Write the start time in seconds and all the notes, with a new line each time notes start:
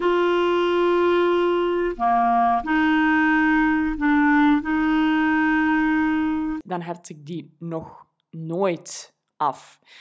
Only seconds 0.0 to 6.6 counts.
0.00 F4
1.97 A#3
2.63 D#4
3.97 D4
4.61 D#4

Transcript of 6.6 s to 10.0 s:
dan heb ik die nog nooit af.